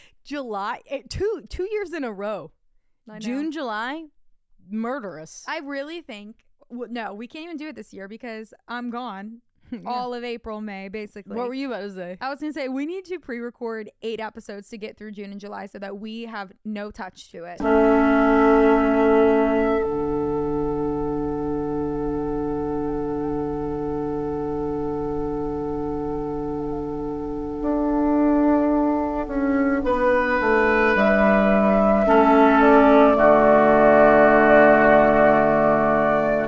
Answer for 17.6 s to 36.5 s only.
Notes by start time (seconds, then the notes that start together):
17.60 A3 C#4 A4 E5
19.82 D3 D4 F#5
27.61 D4
29.27 C#4
29.83 B3 B4
30.40 A3
30.95 G3 E5
32.06 A3 C#4 A4
32.60 D5
33.14 D3 A3 F#4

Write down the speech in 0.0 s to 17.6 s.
July eh, two two years in a row. June, July, murderous. I really think w- no, we can't even do it this year because I'm gone all of April, May, basically. what were you about to say? I was gonna say we need to pre-record eight episodes to get through June and July so that we have no touch to it.